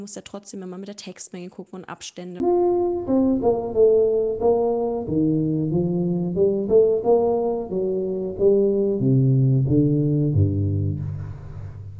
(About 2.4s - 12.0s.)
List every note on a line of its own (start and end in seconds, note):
2.40 3.06 F4
3.07 3.40 C4
3.42 3.73 A#3
3.73 4.39 A3
4.40 5.06 A#3
5.07 5.70 D#3
5.70 6.35 F3
6.35 6.68 G3
6.68 7.01 A3
7.03 7.69 A#3
7.69 8.35 F#3
8.38 8.99 G3
8.99 9.65 C3
9.67 10.33 D3
10.33 10.99 G2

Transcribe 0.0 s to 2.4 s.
musst ja trotzdem immer mit der Textmenge gucken und Abstände